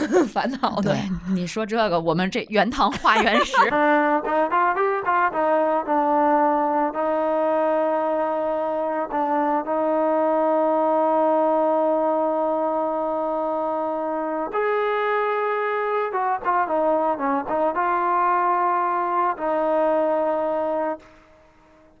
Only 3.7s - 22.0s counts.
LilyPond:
\new Staff \with { instrumentName = "trombone" } { \time 4/4 \tempo 4 = 111 d'4 dis'8 f'8 g'8 f'8 dis'4 | d'2 dis'2~ | dis'2 d'4 dis'4~ | dis'1~ |
dis'1 | gis'2. fis'8 f'8 | dis'4 cis'8 dis'8 f'2~ | f'4 dis'2. | }